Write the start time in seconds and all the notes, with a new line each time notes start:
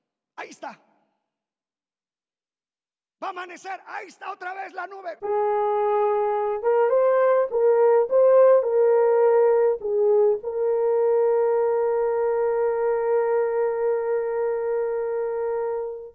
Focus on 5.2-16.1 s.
5.22 G#4
6.63 A#4
6.89 C5
7.51 A#4
8.09 C5
8.62 A#4
9.80 G#4
10.43 A#4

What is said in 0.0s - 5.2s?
Ahí está. Va a amanecer, ahí está otra vez la nube.